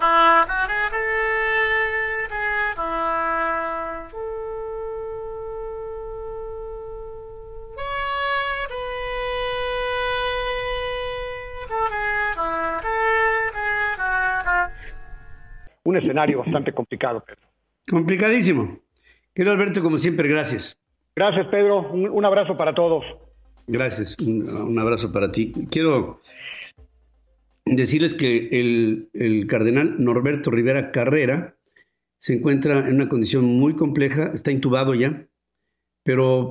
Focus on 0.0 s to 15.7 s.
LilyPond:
\new Staff \with { instrumentName = "oboe" } { \time 4/4 \tempo 4 = 131 e'4 fis'8 gis'8 a'2~ | a'4 gis'4 e'2~ | e'4 a'2.~ | a'1~ |
a'4 cis''2 b'4~ | b'1~ | b'4. a'8 gis'4 e'4 | a'4. gis'4 fis'4 f'8 | }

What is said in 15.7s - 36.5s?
un escenario bastante complicado, Pedro. Complicadísimo. Quiero Alberto, como siempre, gracias. Gracias, Pedro. Un, abrazo para todos. Gracias, un, un, abrazo para ti. Quiero decirles que el, el cardenal Norberto Rivera Carrera, se encuentra en una condición muy compleja, está intubado ya, pero